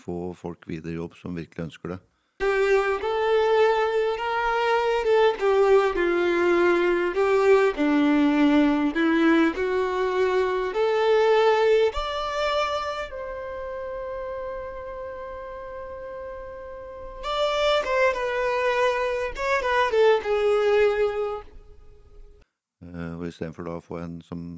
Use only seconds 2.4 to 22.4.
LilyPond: \new Staff \with { instrumentName = "violin" } { \time 4/4 \tempo 4 = 101 g'4 a'2 ais'4~ | ais'8 a'8 g'4 f'2 | g'4 d'2 e'4 | fis'2 a'2 |
d''2 c''2~ | c''1~ | c''4 d''4 c''8 b'4.~ | b'8 cis''8 b'8 a'8 gis'2 | }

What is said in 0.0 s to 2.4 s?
få folk videre i jobb som virkelig ønsker det.